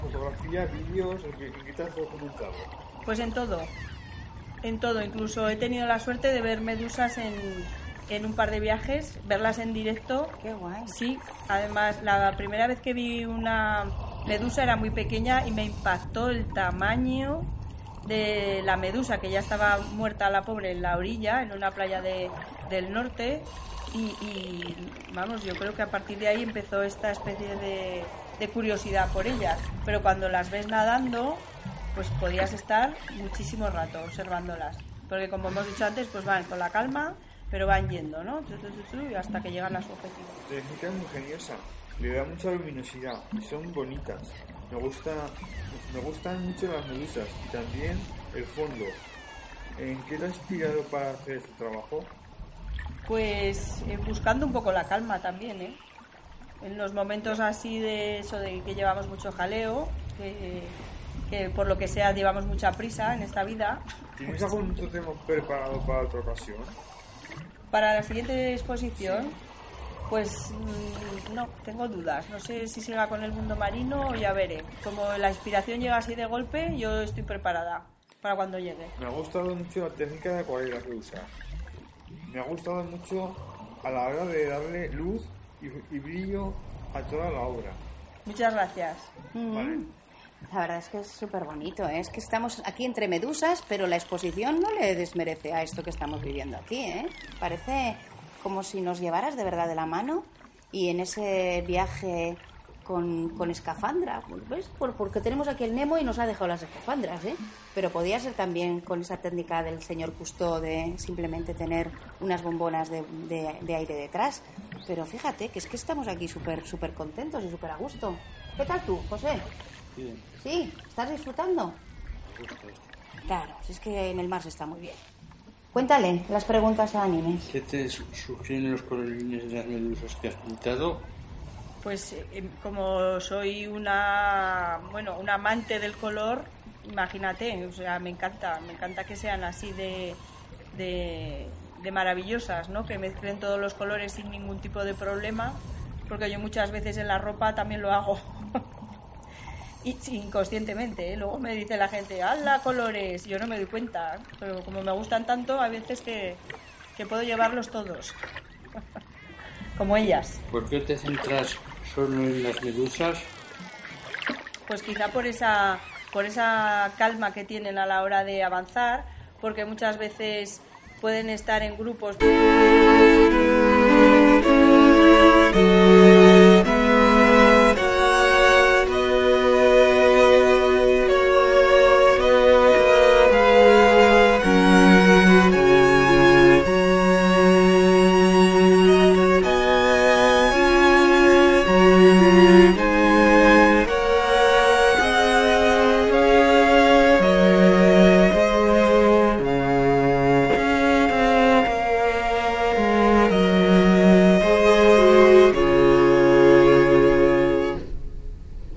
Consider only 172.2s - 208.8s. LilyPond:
<<
  \new Staff \with { instrumentName = "violin" } { \time 4/4 \tempo 4 = 54 a'4 b'4 cis''4 dis''4 | e''4 fis''4 dis''2 | cis''4 dis''4 f''4 fis''4 | gis''4 ais''2~ ais''8 gis''8~ |
gis''4. ais''4 gis''4 fis''8~ | fis''4. f''4 dis''4.~ | dis''8 f''2.~ f''8 | dis''2 cis''2 | }
  \new Staff \with { instrumentName = "violin" } { \time 4/4 e'4. d'8 cis'8 e'8 a'4 | b'4 cis''4 b'2 | cis''4 b'2 ais'8. b'16 | cis''2. dis''16 cis''16 dis''8~ |
dis''8 cis''2 c''4 cis''8~ | cis''8 dis''4 cis''2 c''8~ | c''8 cis''2.~ cis''8~ | cis''4 c''4 gis'2 | }
  \new Staff \with { instrumentName = "viola" } { \time 4/4 cis'4 b4 e'4 fis'4 | b4 fis'2.~ | fis'2 gis'4 cis'8 fis'8~ | fis'8 f'8 fis'2.~ |
fis'8 f'4 fis'8 f'8 dis'4 ais'8~ | ais'8 gis'2 ais'4 gis'8~ | gis'2~ gis'8 ais'4.~ | ais'4 gis'8 fis'8 f'2 | }
  \new Staff \with { instrumentName = "cello" } { \time 4/4 a4 gis4 a4 fis4 | gis4 ais4 b2 | ais4 b8 ais8 gis4 fis4 | cis4 fis2~ fis8 b8~ |
b8 cis'4 fis4 gis4 ais8~ | ais8 c'4 cis'4 fis4 gis8~ | gis8 cis4 cis'8 c'8 ais4 gis8 | fis4 gis4 cis2 | }
>>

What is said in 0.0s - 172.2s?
fotografía, vídeos? ¿En qué, en qué te has documentado? Pues en todo, en todo. Incluso he tenido la suerte de ver medusas en, en un par de viajes, verlas en directo. Qué guay. Sí, además la primera vez que vi una medusa era muy pequeña y me impactó el tamaño de la medusa, que ya estaba muerta la pobre en la orilla, en una playa de- del norte. Y, y, vamos, yo creo que a partir de ahí empezó esta especie de, de curiosidad por ellas. Pero cuando las ves nadando, pues podías estar muchísimo rato observándolas. Porque como hemos dicho antes, pues van con la calma, pero van yendo, ¿no? Y hasta que llegan a su objetivo. La técnica es muy geniosa, le da mucha luminosidad y son bonitas. Me gusta, me gustan mucho las medusas y también el fondo. ¿En qué te ha inspirado para hacer este trabajo? Pues eh, buscando un poco la calma también, ¿eh? En los momentos así de eso de que llevamos mucho jaleo, que, que por lo que sea llevamos mucha prisa en esta vida. ¿Tienes algún otro tema preparado para otra ocasión? Para la siguiente exposición, pues mm, no, tengo dudas. No sé si siga con el mundo marino o ya veré. Como la inspiración llega así de golpe, yo estoy preparada para cuando llegue. Me ha gustado mucho la técnica de acuarela que usas. Me ha gustado mucho a la hora de darle luz y, y brillo a toda la obra. Muchas gracias. Mm. ¿Vale? La verdad es que es súper bonito, ¿eh? es que estamos aquí entre medusas, pero la exposición no le desmerece a esto que estamos viviendo aquí. ¿eh? Parece como si nos llevaras de verdad de la mano y en ese viaje con, con escafandra, ¿ves? Por- porque tenemos aquí el Nemo y nos ha dejado las escafandras, ¿eh? pero podía ser también con esa técnica del señor Cousteau de simplemente tener unas bombonas de, de- de aire detrás. Pero fíjate que es que estamos aquí súper súper contentos y súper a gusto. ¿Qué tal tú, José? Bien, Sí, ¿estás disfrutando? me gusta esto. Claro, si es que en el mar se está muy bien. Cuéntale las preguntas a Animes. ¿Qué te su- sugieren los colorines de las medusas que has pintado? Pues eh, como soy una, bueno, una amante del color, imagínate, o sea, me encanta, me encanta que sean así de, de, de maravillosas, ¿no? Que mezclen todos los colores sin ningún tipo de problema, porque yo muchas veces en la ropa también lo hago. Y inconscientemente, ¿eh? luego me dice la gente, ¡hala colores! Yo no me doy cuenta, pero como me gustan tanto, hay veces que, que puedo llevarlos todos, como ellas. ¿Por qué te centras solo en las medusas? pues quizá por esa por esa calma que tienen a la hora de avanzar porque muchas veces pueden estar en grupos